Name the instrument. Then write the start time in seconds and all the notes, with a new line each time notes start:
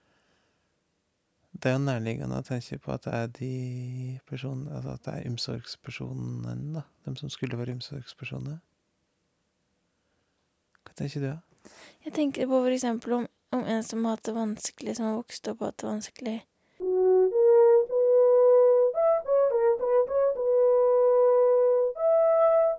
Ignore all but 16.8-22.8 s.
horn
16.80 F#4
17.31 A#4
17.89 B4
18.94 E5
19.24 C#5
19.50 A#4
19.79 B4
20.07 C#5
20.36 B4
21.95 E5